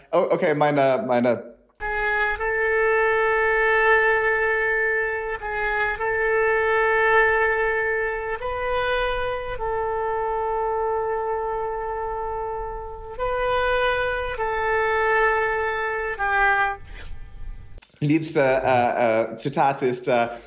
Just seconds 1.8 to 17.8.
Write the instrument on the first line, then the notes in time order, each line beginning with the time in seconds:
oboe
1.80 G#4
2.38 A4
5.40 G#4
5.98 A4
8.40 B4
9.58 A4
13.18 B4
14.37 A4
16.17 G4